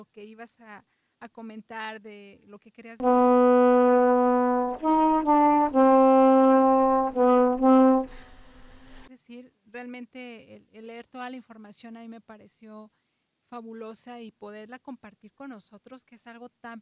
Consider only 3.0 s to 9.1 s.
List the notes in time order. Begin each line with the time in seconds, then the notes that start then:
3.00 B3
4.80 D#4
5.22 D4
5.70 C4
7.12 B3
7.59 C4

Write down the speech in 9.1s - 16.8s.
decir. Realmente el, leer toda la información a mí me pareció fabulosa y poderla compartir con nosotros, que es algo tan